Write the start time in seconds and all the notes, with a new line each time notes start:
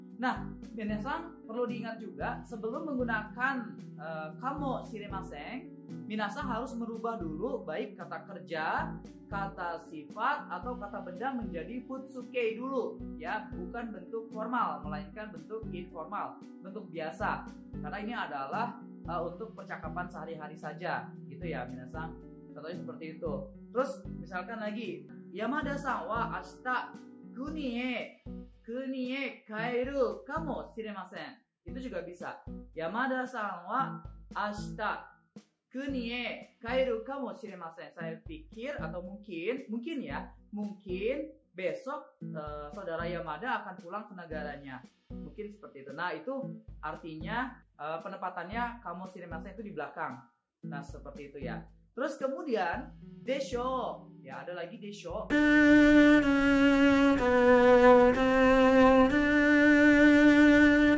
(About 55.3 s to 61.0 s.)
55.30 D4
56.23 C#4
57.18 B3
58.15 C4
59.10 D4